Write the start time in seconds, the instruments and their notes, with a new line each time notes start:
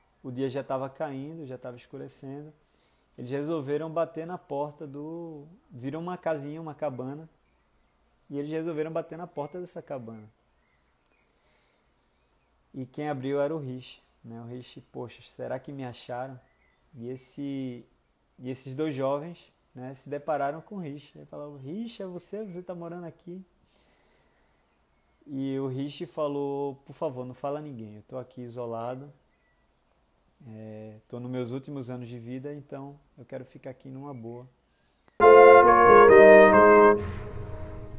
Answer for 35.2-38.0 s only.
35.20 tuba A3, trombone F4, horn C5, trumpet F5
35.63 tuba A#3, horn A#4, trumpet C#5
35.87 tuba G#3
36.08 tuba G3, trombone D#4, trumpet D#5
36.52 tuba G#3, horn G#4, trumpet C5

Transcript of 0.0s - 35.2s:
o dia já estava caindo, já estava escurecendo. Eles resolveram bater na porta do. Viram uma casinha, uma cabana. E eles resolveram bater na porta dessa cabana. E quem abriu era o Rich. Né? O Rich, poxa, será que me acharam? E, esse, e esses dois jovens né, se depararam com o Rich. Ele falou: Rich, é você? Você está morando aqui? E o Rich falou: Por favor, não fala a ninguém. Eu estou aqui isolado Estou é, nos meus últimos anos de vida, então eu quero ficar aqui numa boa.